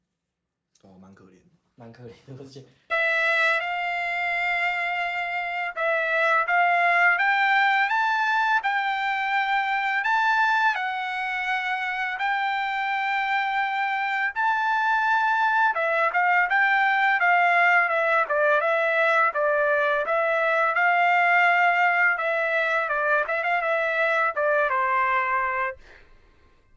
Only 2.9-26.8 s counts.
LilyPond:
\new Staff \with { instrumentName = "trumpet" } { \time 4/4 \tempo 4 = 84 e''4 f''2. | e''4 f''4 g''4 a''4 | g''2 a''4 fis''4~ | fis''4 g''2. |
a''2 e''8 f''8 g''4 | f''4 e''8 d''8 e''4 d''4 | e''4 f''2 e''4 | d''8 e''16 f''16 e''4 d''8 c''4. | }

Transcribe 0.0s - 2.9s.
哦，蛮可怜的。蛮可怜的。而且